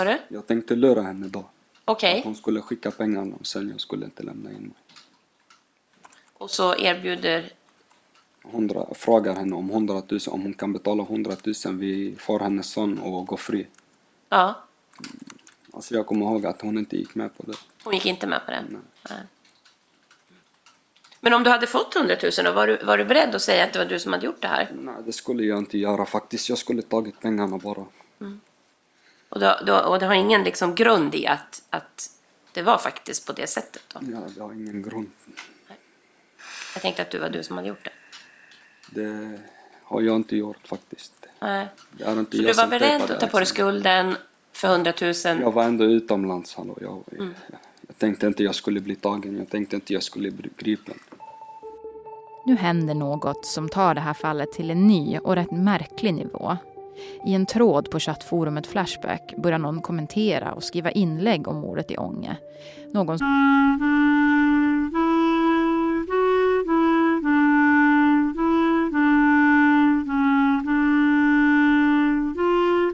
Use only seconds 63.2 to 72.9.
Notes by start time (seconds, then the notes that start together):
63.20 C#4
63.77 D4
64.91 E4
66.07 F#4
66.64 E4
67.21 D4
68.34 E4
68.90 D4
70.05 C#4
70.63 D4
72.35 F4